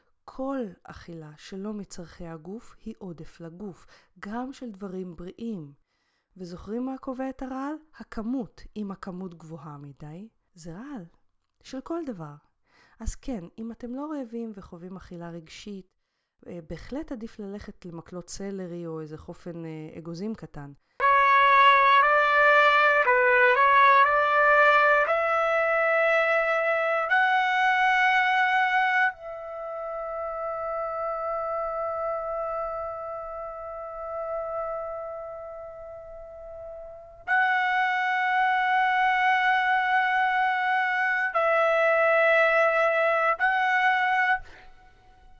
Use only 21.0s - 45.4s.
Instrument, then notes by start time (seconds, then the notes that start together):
trumpet
21.00 C#5
22.02 D5
23.05 B4
23.55 C#5
24.04 D5
25.07 E5
27.09 F#5
29.12 E5
37.27 F#5
41.33 E5
43.38 F#5